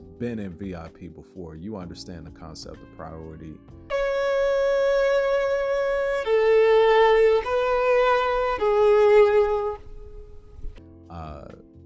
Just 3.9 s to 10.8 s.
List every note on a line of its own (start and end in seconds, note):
3.90 6.24 C#5
6.24 7.42 A4
7.44 8.58 B4
8.58 9.76 G#4